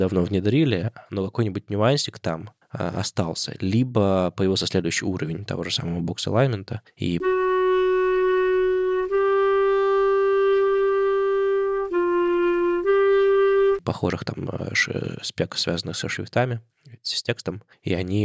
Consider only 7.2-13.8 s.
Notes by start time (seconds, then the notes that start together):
7.20 F#4
9.09 G4
11.90 F4
12.83 G4